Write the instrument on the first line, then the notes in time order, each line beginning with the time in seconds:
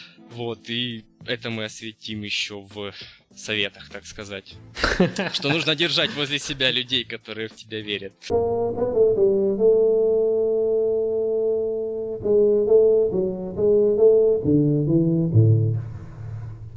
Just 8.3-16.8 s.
tuba
8.30 A#3
8.76 B3
8.93 A3
9.16 G3
9.57 A3
12.23 G#3
12.67 A3
13.12 F#3
13.56 G#3
13.97 A3
14.44 D3
14.86 E3
15.32 A2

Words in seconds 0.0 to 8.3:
Вот, и это мы осветим еще в советах, так сказать. Что нужно держать возле себя людей, которые в тебя верят.